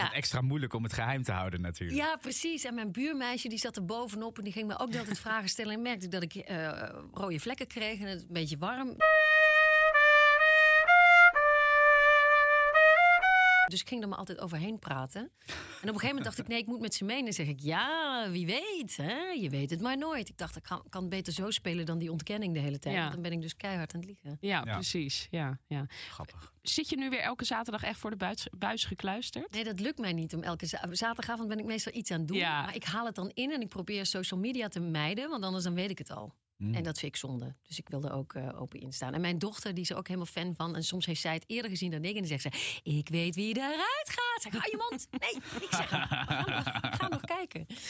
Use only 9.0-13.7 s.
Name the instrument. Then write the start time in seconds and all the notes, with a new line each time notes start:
trumpet
9.00 D#5
9.93 D5
10.38 D#5
10.86 F5
11.34 D5
12.73 D#5
12.96 F5
13.21 F#5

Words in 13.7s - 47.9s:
Dus ik ging er maar altijd overheen praten. En op een gegeven moment dacht ik, nee, ik moet met ze mee. En dan zeg ik, ja, wie weet. Hè? Je weet het maar nooit. Ik dacht, ik kan, kan beter zo spelen dan die ontkenning de hele tijd. Ja. Want dan ben ik dus keihard aan het liegen. Ja, Ja. precies. Ja, ja. Grappig. Zit je nu weer elke zaterdag echt voor de buis, buis gekluisterd? Nee, dat lukt mij niet. Om elke za- zaterdagavond ben ik meestal iets aan het doen. Ja. Maar ik haal het dan in en ik probeer social media te mijden. Want anders dan weet ik het al. Mm. En dat vind ik zonde. Dus ik wil er ook eh, open in staan. En mijn dochter, die is er ook helemaal fan van. En soms heeft zij het eerder gezien dan ik. En dan zegt ze, ik weet wie eruit gaat. Zeg, hou je mond. Nee, ik zeg, we gaan nog, we gaan nog kijken.